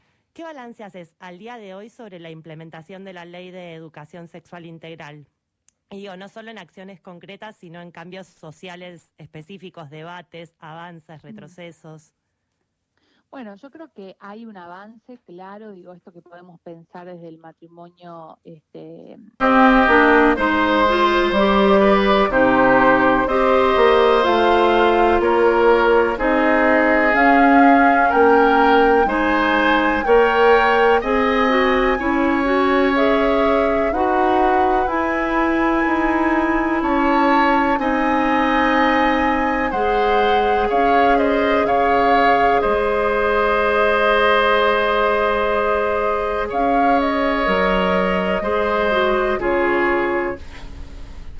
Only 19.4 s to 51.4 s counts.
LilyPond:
<<
  \new Staff \with { instrumentName = "flute" } { \time 4/4 \tempo 4 = 62 dis''4 c''4 d''4 c''4 | dis''4 f''4 cis''4 dis''4 | f''4 g''4 gis''4 g''4 | gis''2 e''4 fis''4 |
gis''2 a''4 gis''4~ | gis''4 fis''4 f''8 dis''8 f''4 | dis''1 | f''8 dis''2~ dis''8 cis''4 | }
  \new Staff \with { instrumentName = "oboe" } { \time 4/4 g'4 c''4. b'8 g'4 | c''2 ais'4 gis'4~ | gis'4 ais'4 c''4 cis''4 | dis''4 cis''2 b'4~ |
b'2 cis''4 dis''4~ | dis''4 c''4 cis''8 c''8 cis''4 | c''1 | cis''2 c''4 gis'4 | }
  \new Staff \with { instrumentName = "clarinet" } { \time 4/4 c'8 d'8 dis'8 f'8 g'4 dis'4 | g'4 f'2 dis'4 | cis'2 dis'4 ais'4 | gis'8 fis'8 e'8 fis'8 gis'4 fis'4 |
e'2. dis'4~ | dis'4 gis'2.~ | gis'1~ | gis'4 ais'4 gis'8 fis'8 f'4 | }
  \new Staff \with { instrumentName = "bassoon" } { \time 4/4 c'8 ais8 gis4 g4 c4 | c'8 ais8 a4 ais4 c'4 | cis'4 ais4 gis4 ais4 | c'4 cis'2 dis'4 |
e'4 dis'4 cis'4 c'4~ | c'4 gis4 cis'4 cis4 | gis1 | cis'4 fis4 gis4 cis4 | }
>>